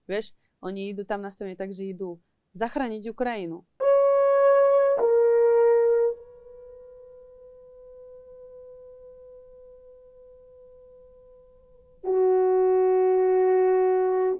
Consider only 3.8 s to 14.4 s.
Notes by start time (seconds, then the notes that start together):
3.80 C#5
4.99 A#4
6.16 B4
12.04 F#4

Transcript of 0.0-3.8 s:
Vieš, oni idú tam nastavené tak, že idú zachrániť Ukrajinu.